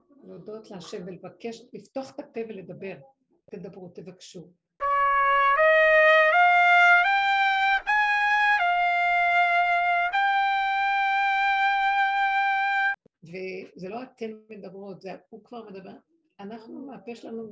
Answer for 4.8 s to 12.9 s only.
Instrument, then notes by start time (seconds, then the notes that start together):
trumpet
4.80 C#5
5.56 D#5
6.31 F5
7.04 G5
7.86 G#5
8.59 F5
10.12 G5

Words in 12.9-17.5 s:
וזה לא אתן מדברות, זה הוא כבר מדבר. אנחנו, מהפה שלנו